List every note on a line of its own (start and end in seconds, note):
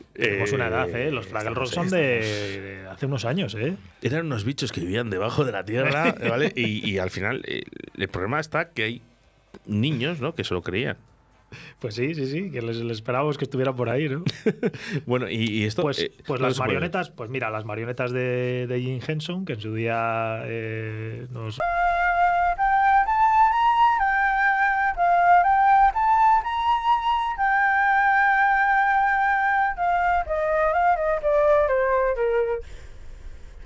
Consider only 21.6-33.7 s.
21.60 22.56 F5
22.57 23.05 G5
23.05 23.51 A5
23.51 23.99 A#5
23.99 24.95 G5
24.96 25.43 F5
25.43 25.91 G5
25.94 26.42 A5
26.43 27.36 A#5
27.36 29.76 G5
29.76 30.24 F5
30.26 30.72 D#5
30.72 30.96 F5
30.96 31.20 D#5
31.22 31.68 D5
31.68 32.15 C5
32.15 32.63 A#4